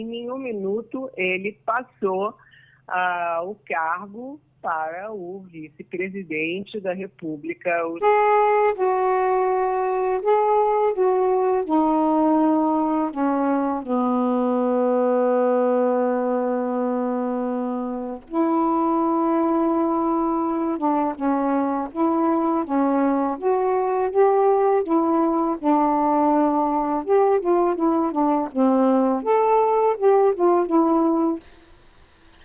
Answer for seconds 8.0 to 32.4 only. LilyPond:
\new Staff \with { instrumentName = "saxophone" } { \time 4/4 \tempo 4 = 82 gis'4 fis'2 gis'4 | fis'4 dis'2 cis'4 | b1~ | b2 e'2~ |
e'4. d'8 cis'4 e'4 | cis'4 fis'4 g'4 e'4 | d'2 g'8 f'8 e'8 d'8 | c'4 a'4 g'8 f'8 e'4 | }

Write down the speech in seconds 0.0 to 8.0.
em nenhum minuto ele passou uh, o cargo para o vice-presidente da República, o